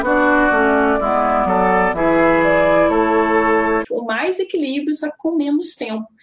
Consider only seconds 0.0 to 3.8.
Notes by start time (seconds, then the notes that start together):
0.00 B3 D4 F#4
0.06 D5
0.51 A3 C#4
0.99 G#3 B3 E4
1.44 F#3 A4
1.93 E3 E4 G#4 E5
2.43 D5
2.88 A3 A4 C#5